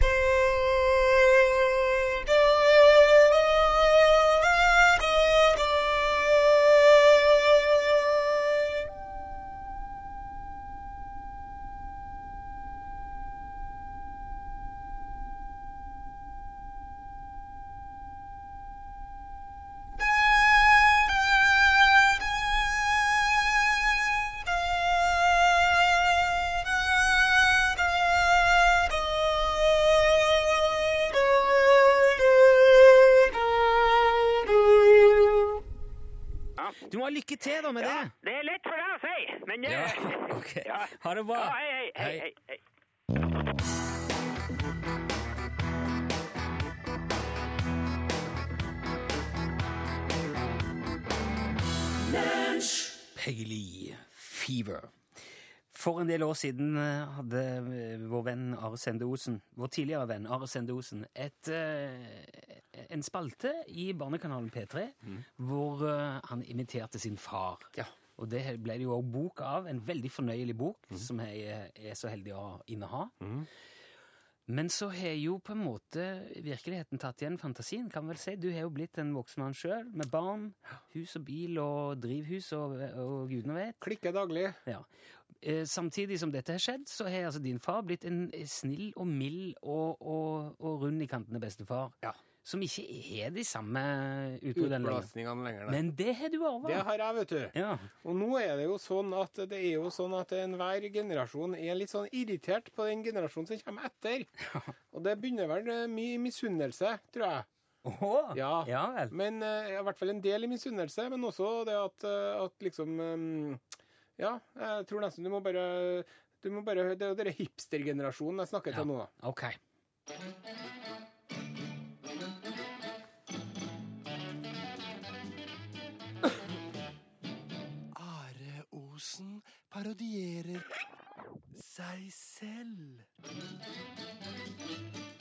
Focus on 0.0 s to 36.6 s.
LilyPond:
\new Staff \with { instrumentName = "violin" } { \time 4/4 \tempo 4 = 54 c''2 d''4 dis''4 | f''8 dis''8 d''2. | g''1~ | g''1~ |
g''2 gis''4 g''4 | gis''2 f''2 | fis''4 f''4 dis''2 | cis''4 c''4 ais'4 gis'4 | }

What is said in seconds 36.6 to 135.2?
Ja. Du må ha lykke til da med Ja, det. det er lett for deg å si, men det... Ja, ok. Ja. Ha det bra. Ja, hei, hei, Hei. hei, hei. Peggy Fever. For en del år siden eh, hadde eh, vår venn Are Sende Osen, vår tidligere venn Are Sende Osen, et, eh, en spalte i barnekanalen P3 hvor eh, han imiterte sin far. Ja. Og det ble det jo òg bok av, en veldig fornøyelig bok, som jeg er så heldig å inneha. Men så har jo på en måte virkeligheten tatt igjen fantasien, kan vel si. Du har jo blitt en voksen mann sjøl, med barn, hus og bil og drivhus og, og gudene vet. Klikker daglig. Ja. Eh, samtidig som dette har skjedd, så har altså din far blitt en snill og mild og, og, og rund i kantene bestefar. Ja. Som ikke er de samme utbruddene lenger. Men det har du arva. Det har jeg, vet du. Ja. Og nå er det jo sånn at det er jo sånn at enhver generasjon er litt sånn irritert på den generasjonen som kommer etter. Og det begynner vel mye misunnelse, tror jeg. Åh, Ja, ja vel. Men uh, i hvert fall en del i misunnelse, men også det at, eh, at liksom um, Ja, jeg tror nesten du må bare du må bare, Det er jo denne hipstergenerasjonen jeg snakker til nå. da. Ok. Parodierer seg selv.